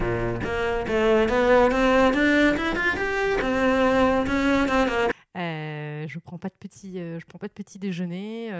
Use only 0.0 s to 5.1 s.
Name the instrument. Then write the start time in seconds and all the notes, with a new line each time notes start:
cello
0.00 A#2
0.44 A#3
0.87 A3
1.28 B3
1.71 C4
2.13 D4
2.56 E4
2.75 F4
2.96 G4
3.41 C4
4.26 C#4
4.68 C4
4.87 A#3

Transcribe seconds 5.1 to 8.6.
Euh, je prends pas de petit, euh, je prends pas de petit déjeuner.